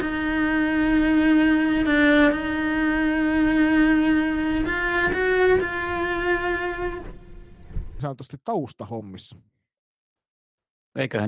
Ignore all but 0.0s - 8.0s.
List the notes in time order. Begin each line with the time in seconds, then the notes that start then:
0.00 D#4
1.85 D4
2.32 D#4
4.65 F4
5.12 F#4
5.60 F4